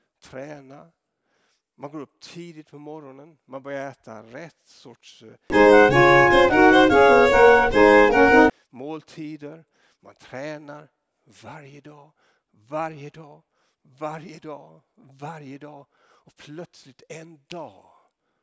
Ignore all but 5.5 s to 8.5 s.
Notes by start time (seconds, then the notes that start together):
5.50 G#3 D#4 C5 G#5
5.71 F#5
5.88 C#3 F4 C#5 G#5
6.31 C#4 C5
6.49 D#4 F#4 A#4 F#5
6.72 C5
6.88 C#4 G#4 C#5 F5
7.08 B3
7.29 A#3 A#4 F#5
7.71 G#3 D#4 C5 G#5
8.08 A#3 C#4 A#4 F#5
8.31 C4 D#4